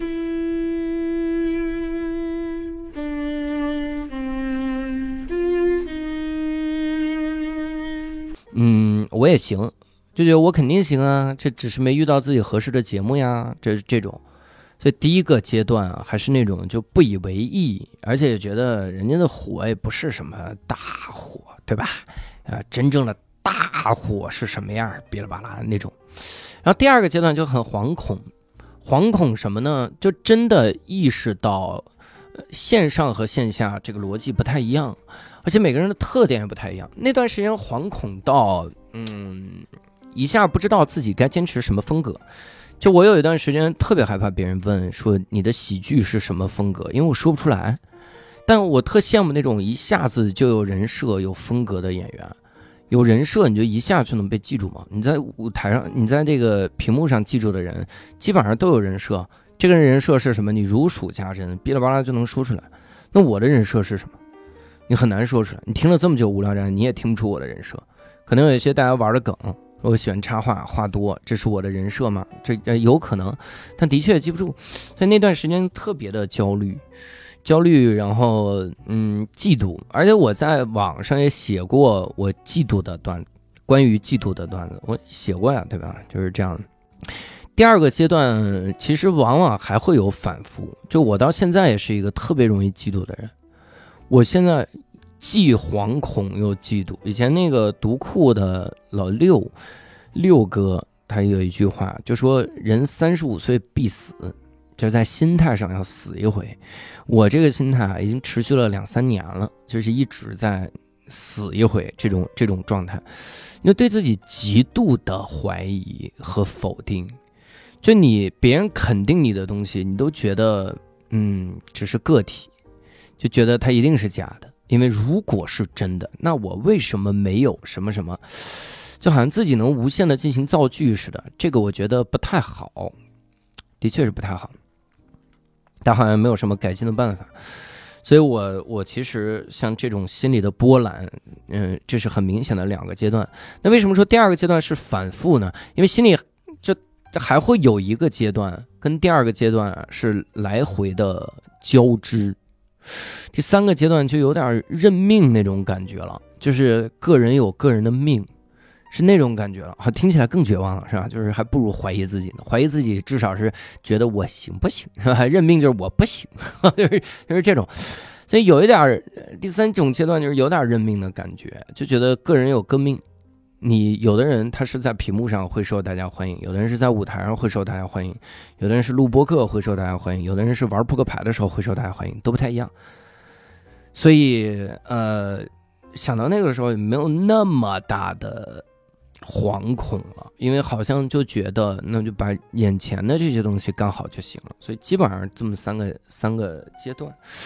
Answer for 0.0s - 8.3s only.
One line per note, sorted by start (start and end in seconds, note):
0.00 2.92 E4
2.95 4.09 D4
4.09 5.27 C4
5.29 5.85 F4
5.85 8.35 D#4